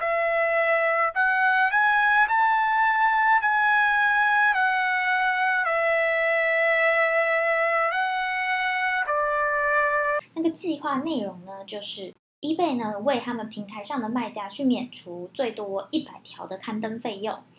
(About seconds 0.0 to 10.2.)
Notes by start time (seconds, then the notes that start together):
0.00 E5
1.14 F#5
1.70 G#5
2.28 A5
3.41 G#5
4.54 F#5
5.64 E5
7.91 F#5
9.06 D5